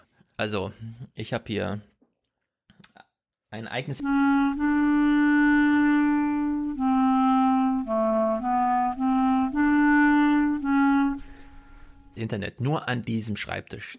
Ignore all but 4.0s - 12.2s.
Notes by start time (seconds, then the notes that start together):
4.00 C#4
4.56 D4
6.75 C4
7.84 A3
8.39 B3
8.96 C4
9.51 D4
10.60 C#4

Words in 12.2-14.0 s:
Internet, nur an diesem Schreibtisch,